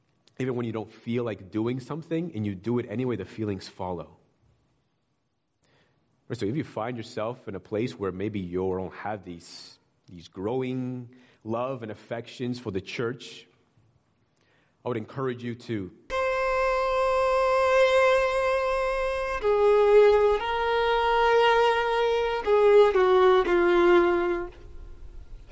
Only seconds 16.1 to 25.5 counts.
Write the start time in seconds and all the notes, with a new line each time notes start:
16.10 C5
19.41 G#4
20.39 A#4
22.45 G#4
22.94 F#4
23.46 F4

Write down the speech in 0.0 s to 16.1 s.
even when you don't feel like doing something and you do it anyway, the feelings follow. So if you find yourself in a place where maybe you don't have these, these growing love and affections for the church, I would encourage you to